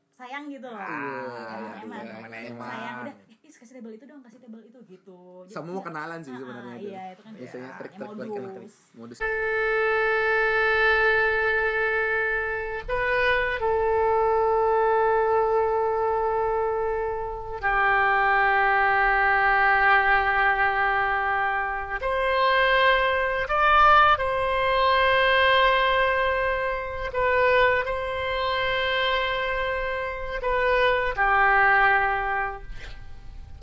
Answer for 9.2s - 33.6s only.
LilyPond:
\new Staff \with { instrumentName = "oboe" } { \time 4/4 \tempo 4 = 82 a'1~ | a'4 b'4 a'2~ | a'2.~ a'8 g'8~ | g'1~ |
g'4. c''2 d''8~ | d''8 c''2.~ c''8~ | c''8 b'4 c''2~ c''8~ | c''4 b'4 g'2 | }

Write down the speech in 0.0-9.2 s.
sayang gitu loh. Iya, eman. iya, eman-eman. sayang udah eh kasih table itu dong kasih table itu gitu. Jadi Sama mau kenalan sih Ah, ah, sebenarnya itu. iya itu kan Biasanya ya, trik-trik ya buat modus